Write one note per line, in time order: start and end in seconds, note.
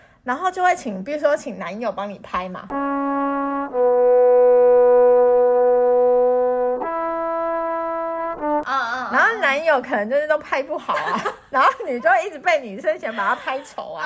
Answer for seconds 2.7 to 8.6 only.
2.70 3.70 C#4
3.70 6.81 B3
6.82 8.37 E4
8.38 8.63 D4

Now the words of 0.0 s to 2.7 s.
然后就会请，比如说请男友帮你拍嘛。